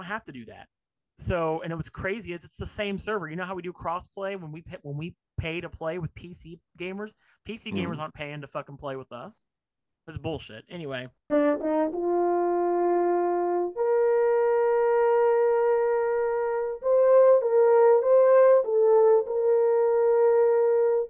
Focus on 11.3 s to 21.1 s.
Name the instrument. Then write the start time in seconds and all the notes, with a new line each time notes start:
horn
11.30 D4
11.61 D#4
11.92 F4
13.75 A#4
16.82 C5
17.41 A#4
18.02 C5
18.64 A4
19.26 A#4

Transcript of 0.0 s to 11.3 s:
have to do that. So, and it was crazy is it's the same server. You know how we do crossplay when we pay, when we pay to play with PC gamers? PC gamers Mhm. aren't paying to fucking play with us. That's bullshit. Anyway,